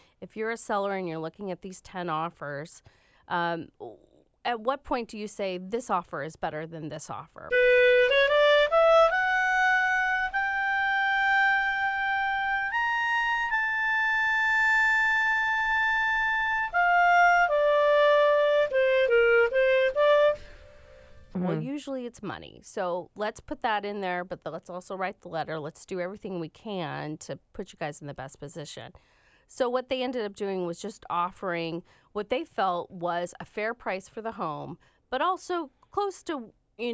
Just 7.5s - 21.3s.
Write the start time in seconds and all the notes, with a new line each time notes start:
7.51 B4
8.09 C#5
8.28 D5
8.70 E5
9.10 F#5
10.32 G5
12.71 A#5
13.50 A5
16.72 F5
17.48 D5
18.71 C5
19.08 A#4
19.51 C5
19.95 D5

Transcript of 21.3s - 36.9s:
Well, usually it's money. So let's put that in there, but let's also write the letter. Let's do everything we can to put you guys in the best position. So what they ended up doing was just offering what they felt was a fair price for the home, but also close to you